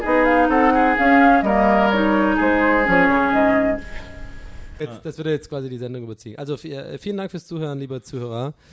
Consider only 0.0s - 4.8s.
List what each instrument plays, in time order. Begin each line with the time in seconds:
0.00 bassoon B3, clarinet D#4, oboe G#4, flute D#5
0.24 flute F5
0.48 bassoon C4, oboe A4, flute F#5
0.73 oboe G#4
0.97 clarinet C#4, bassoon C#4, flute F5
1.41 bassoon G3, clarinet A#3, oboe A#4, flute D#5
1.90 clarinet D#4, flute C#5
2.35 bassoon G#3, oboe G#4, flute C5
2.83 bassoon F3, clarinet C#4, flute C#5
3.08 bassoon C#3
3.32 bassoon G#2, flute D#5